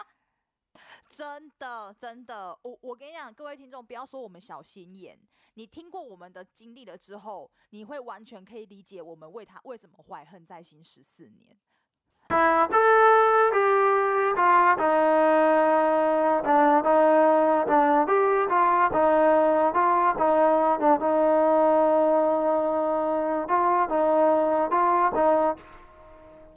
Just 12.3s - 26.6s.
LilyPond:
\new Staff \with { instrumentName = "trombone" } { \time 4/4 \tempo 4 = 145 e'4 a'2 g'4~ | g'4 f'4 dis'2~ | dis'2 d'4 dis'4~ | dis'4 d'4 g'4 f'4 |
dis'2 f'4 dis'4~ | dis'8 d'8 dis'2.~ | dis'2. f'4 | dis'2 f'4 dis'4 | }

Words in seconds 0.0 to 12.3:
真的，真的，我我跟你讲，各位听众，不要说我们小心眼，你听过我们的经历了之后，你会完全可以理解我们为他为什么怀恨在心十四年。